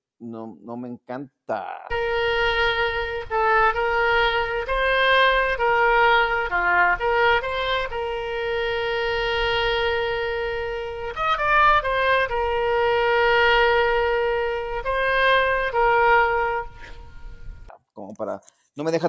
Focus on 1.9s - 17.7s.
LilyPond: \new Staff \with { instrumentName = "oboe" } { \time 4/4 \tempo 4 = 130 ais'2. a'4 | ais'2 c''2 | ais'2 f'4 ais'4 | c''4 ais'2.~ |
ais'1 | dis''8 d''4 c''4 ais'4.~ | ais'1 | c''2 ais'2 | }